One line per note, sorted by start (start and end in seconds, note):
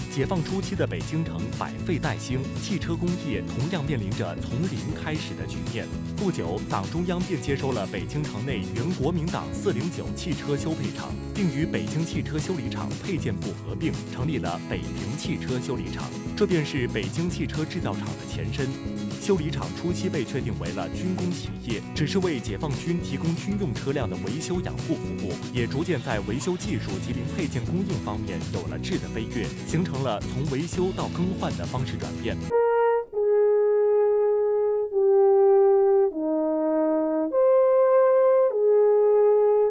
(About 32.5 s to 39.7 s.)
32.50 33.06 A#4
33.13 34.91 G#4
34.91 36.11 G4
36.11 37.31 D#4
37.31 38.51 C5
38.51 39.70 G#4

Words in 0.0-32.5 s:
解放初期的北京城百废待兴，汽车工业同样面临着从零开始的局面。不久，党中央便接收了北京城内原国民党四零九汽车修配厂，并与北京汽车修理厂配件部合并，成立了北平汽车修理厂。这便是北京汽车制造厂的前身。修理厂初期被确定为了军工企业，只是为解放军提供军用车辆的维修养护服务，也逐渐在维修技术及零配件供应方面有了质的飞跃，形成了从维修到更换的方式转变。